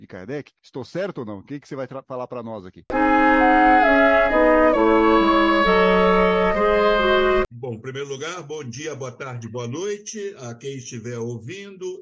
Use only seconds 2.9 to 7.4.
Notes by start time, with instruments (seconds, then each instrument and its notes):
2.90 bassoon C4, clarinet D#4, oboe G#4, flute G#5
3.38 flute F#5
3.82 clarinet C#4, bassoon C#4, flute E5
4.29 bassoon B3, clarinet D#4, flute D#5
4.72 bassoon A3, clarinet E4, oboe C#5, flute C#5
5.19 bassoon G#3
5.63 bassoon F#3, clarinet A4, flute D#5
6.53 bassoon G#3, clarinet G#4, oboe C5
6.99 clarinet F#4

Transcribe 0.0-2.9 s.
de Kardec. Estou certo ou não? O que, que você vai falar para nós aqui?